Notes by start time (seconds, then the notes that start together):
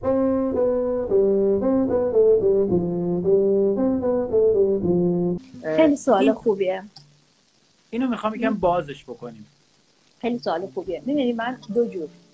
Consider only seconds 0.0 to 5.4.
0.03 C4
0.55 B3
1.09 G3
1.61 C4
1.89 B3
2.12 A3
2.40 G3
2.69 F3
3.23 G3
3.76 C4
4.01 B3
4.31 A3
4.53 G3
4.83 F3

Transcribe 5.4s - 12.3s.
خیلی سوال خوبیه. اینو می‌خوام یکم بازش بکنیم. خیلی سوال خوبیه. می‌دونی من دو جور.